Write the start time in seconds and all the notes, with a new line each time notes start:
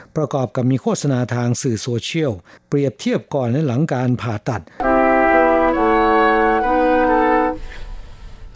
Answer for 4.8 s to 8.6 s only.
4.80 C4 E4 G4 E5
5.30 B3
5.72 A3 C#5 F#5
6.61 B3 D#4 B4
7.08 A4